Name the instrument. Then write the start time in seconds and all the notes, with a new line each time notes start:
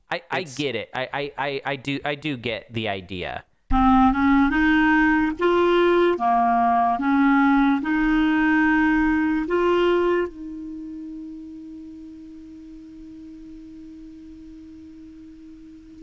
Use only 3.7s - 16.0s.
clarinet
3.71 C4
4.12 C#4
4.50 D#4
5.38 F4
6.18 A#3
6.98 C#4
7.81 D#4
9.47 F4
10.27 D#4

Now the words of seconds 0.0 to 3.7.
I, I get it. I, I, I, do I do get the idea